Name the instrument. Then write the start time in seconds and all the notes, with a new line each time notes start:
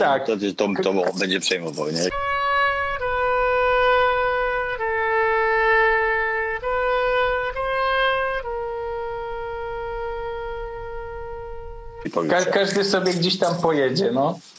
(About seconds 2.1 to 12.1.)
oboe
2.10 C#5
3.00 B4
4.78 A4
6.62 B4
7.54 C5
8.43 A#4